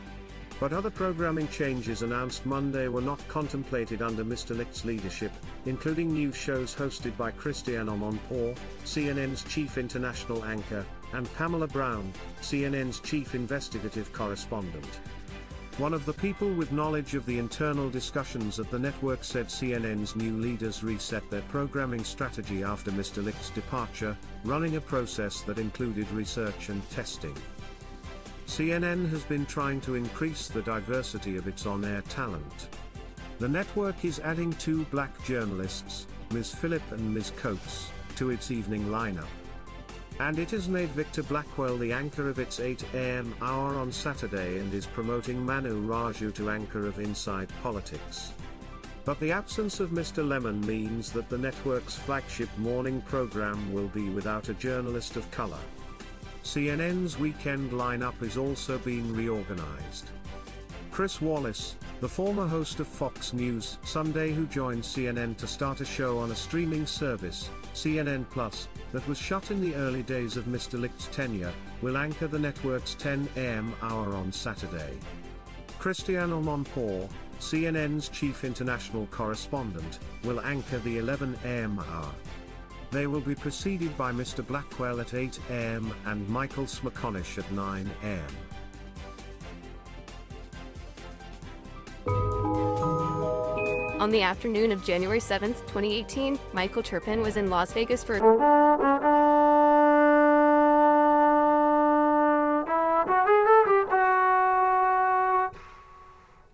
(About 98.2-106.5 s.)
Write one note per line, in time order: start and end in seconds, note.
98.20 98.38 A3
98.38 98.79 D4
98.80 99.01 C#4
99.02 102.66 D4
102.66 103.06 E4
103.07 103.26 F#4
103.26 103.45 G#4
103.45 103.65 A4
103.65 103.86 G4
103.90 105.52 F#4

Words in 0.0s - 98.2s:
But other programming changes announced Monday were not contemplated under Mr. Licht's leadership, including new shows hosted by Christiane Amanpour, CNN's chief international anchor, and Pamela Brown, CNN's chief investigative correspondent. One of the people with knowledge of the internal discussions at the network said CNN's new leaders reset their programming strategy after Mr. Licht's departure, running a process that included research and testing. CNN has been trying to increase the diversity of its on-air talent. The network is adding two black journalists, Ms. Phillip and Ms. Coates, to its evening lineup. And it has made Victor Blackwell the anchor of its 8 am hour on Saturday and is promoting Manu Raju to anchor of Inside Politics. But the absence of Mr. Lemon means that the network's flagship morning program will be without a journalist of color. CNN's weekend lineup is also being reorganized. Chris Wallace, the former host of Fox News Sunday who joined CNN to start a show on a streaming service, CNN Plus, that was shut in the early days of Mr. Licht's tenure, will anchor the network's 10 a.m. hour on Saturday. Christiane Amanpour, CNN's chief international correspondent, will anchor the 11 a.m. hour. They will be preceded by Mr. Blackwell at 8 am and Michael Smerconish at 9 am. On the afternoon of January 7th, 2018, Michael Turpin was in Las Vegas for a